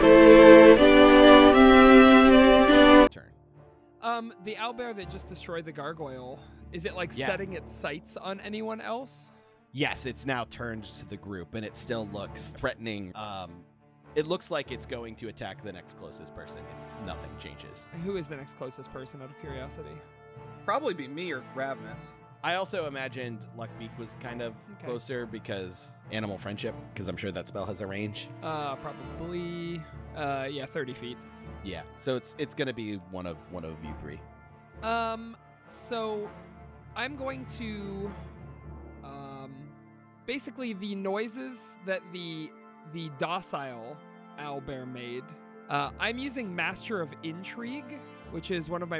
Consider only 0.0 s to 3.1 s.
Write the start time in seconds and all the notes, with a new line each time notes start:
0.00 A3 E4 A4 C5
0.76 B3 D4 G4 D5
1.53 C4 E5
2.31 D5
2.67 B3 D4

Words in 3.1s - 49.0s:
turn. Um, the owlbear that just destroyed the gargoyle, is it like Yeah. setting its sights on anyone else? Yes, it's now turned to the group, and it still looks threatening. Um, it looks like it's going to attack the next closest person if nothing changes. Who is the next closest person out of curiosity? Probably be me or Ravnus. I also imagined Luckbeak was kind of Okay. closer because animal friendship, because I'm sure that spell has a range. Uh, probably, uh, yeah, 30 feet. Yeah, so it's it's gonna be one of one of you three. Um, so I'm going to, um, basically the noises that the the docile owlbear made. Uh, I'm using Master of Intrigue, which is one of my